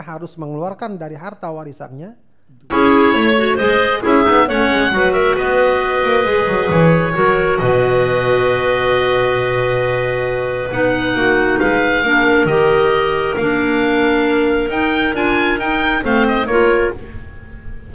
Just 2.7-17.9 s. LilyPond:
<<
  \new Staff \with { instrumentName = "oboe" } { \time 4/4 \tempo 4 = 135 cis''2 dis''4 e''4 | fis''4. e''8 dis''2~ | dis''4 cis''2 dis''4~ | dis''1~ |
dis''2 fis''2 | f''2 dis''2 | f''2. g''4 | gis''4 g''4 f''8 dis''8 cis''4 | }
  \new Staff \with { instrumentName = "clarinet" } { \time 4/4 gis'4 cis''4 c''4 gis'4 | cis''4 b'8 ais'8 b'2~ | b'2 ais'4 b'4~ | b'1~ |
b'2. fis'4 | b'4 ais'2.~ | ais'1~ | ais'2 c''4 ais'4 | }
  \new Staff \with { instrumentName = "clarinet" } { \time 4/4 e'4. fis'8 gis'4 e'8 dis'8 | cis'4 fis'2. | gis'2 fis'2~ | fis'1~ |
fis'2 dis'2~ | dis'4 d'4 g'2 | d'2. dis'4 | f'4 dis'4 c'4 f'4 | }
  \new Staff \with { instrumentName = "double bass" } { \time 4/4 cis'4 a4 gis4 cis'8 b8 | a8 gis8 fis4 b4. ais8 | gis8 fis8 e4 fis4 b,4~ | b,1~ |
b,2 b4 ais4 | gis4 ais4 dis2 | ais2. dis'4 | d'4 dis'4 a4 ais4 | }
>>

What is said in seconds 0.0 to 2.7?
harus mengeluarkan dari harta warisannya Untuk